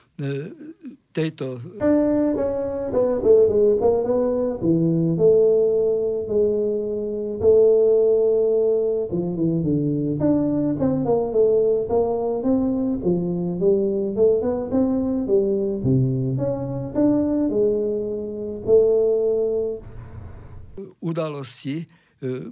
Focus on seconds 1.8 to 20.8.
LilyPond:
\new Staff \with { instrumentName = "tuba" } { \time 4/4 \tempo 4 = 107 d'4 cis'4 b8 a8 gis8 ais8 | b4 e4 a2 | gis2 a2~ | a4 f8 e8 d4 d'4 |
c'8 ais8 a4 ais4 c'4 | f4 g4 a8 b8 c'4 | g4 c4 cis'4 d'4 | gis2 a2 | }